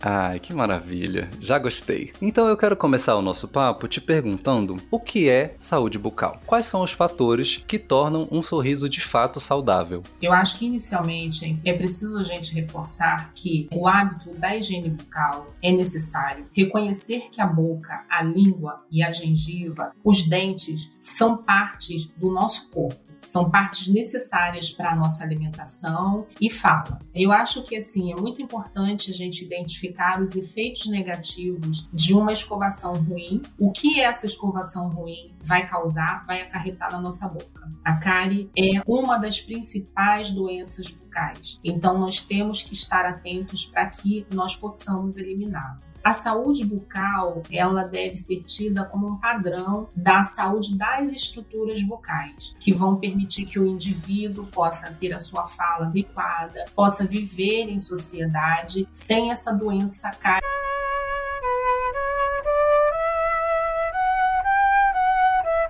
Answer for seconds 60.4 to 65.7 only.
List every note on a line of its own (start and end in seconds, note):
60.41 61.42 C#5
61.42 61.92 B4
61.92 62.43 C#5
62.44 62.91 D5
62.91 63.92 E5
63.92 64.42 F#5
64.43 64.92 G5
64.92 65.43 F#5
65.43 65.68 E5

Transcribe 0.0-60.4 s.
Ai, que maravilha. Já gostei. Então eu quero começar o nosso papo te perguntando o que é saúde bucal? Quais são os fatores que tornam um sorriso de fato saudável? Eu acho que inicialmente é preciso a gente reforçar que o hábito da higiene bucal é necessário. Reconhecer que a boca, a língua e a gengiva, os dentes, são partes do nosso corpo são partes necessárias para a nossa alimentação e fala. Eu acho que assim é muito importante a gente identificar os efeitos negativos de uma escovação ruim, o que essa escovação ruim vai causar, vai acarretar na nossa boca. A cárie é uma das principais doenças bucais, então nós temos que estar atentos para que nós possamos eliminá-la. A saúde bucal, ela deve ser tida como um padrão da saúde das estruturas bucais, que vão permitir que o indivíduo possa ter a sua fala adequada, possa viver em sociedade sem essa doença